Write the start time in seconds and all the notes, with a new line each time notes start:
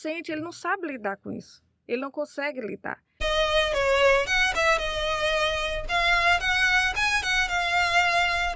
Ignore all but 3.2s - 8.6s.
3.20 D#5
3.73 C#5
4.26 F#5
4.55 E5
4.78 D#5
5.88 F5
6.40 F#5
6.95 G#5
7.22 F#5
7.48 F5